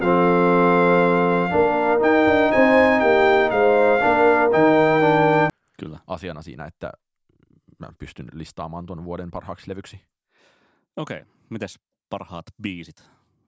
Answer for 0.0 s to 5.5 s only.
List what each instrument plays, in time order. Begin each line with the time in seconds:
0.00 tuba F3, trombone C4, horn A4, trumpet F5
1.49 tuba A#3, trombone D4, horn A#4
1.99 trombone D#4, tuba D#4, trumpet G5
2.26 tuba D4
2.51 tuba C4, horn C5, trumpet G#5
2.99 tuba A#3, horn G4, trumpet G5
3.50 tuba G#3, horn C5, trumpet F5
4.00 tuba A#3, trombone D4, horn A#4
4.52 tuba D#3, trombone D#4, trumpet G5
5.00 trombone D4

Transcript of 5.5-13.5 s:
Kyllä. asiana siinä, että mä pystyn listaamaan tuon vuoden parhaaksi levyksi. Okei, okay. mites parhaat biisit?